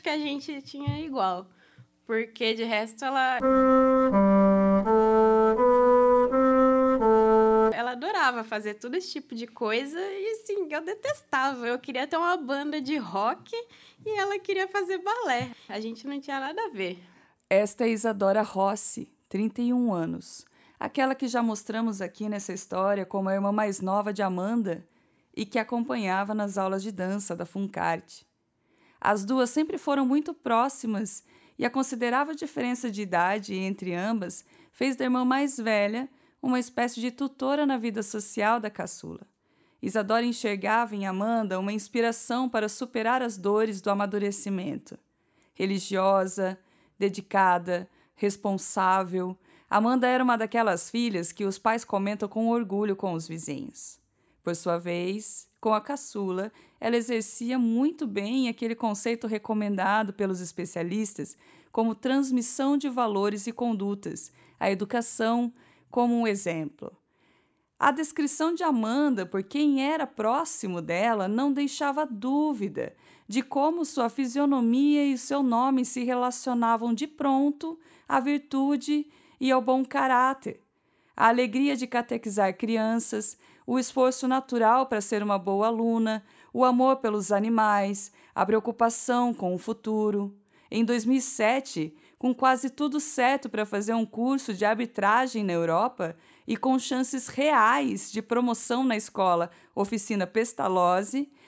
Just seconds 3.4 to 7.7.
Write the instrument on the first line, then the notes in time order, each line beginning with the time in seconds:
bassoon
3.40 C4
4.11 G3
4.84 A3
5.55 B3
6.30 C4
6.99 A3